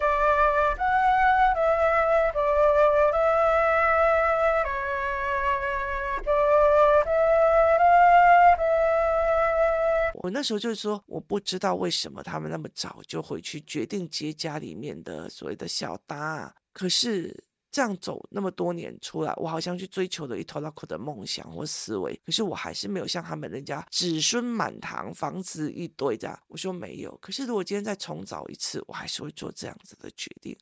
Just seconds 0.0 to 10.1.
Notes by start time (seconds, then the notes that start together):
0.00 D5
0.77 F#5
1.54 E5
2.34 D5
3.12 E5
4.64 C#5
6.26 D5
7.05 E5
7.77 F5
8.57 E5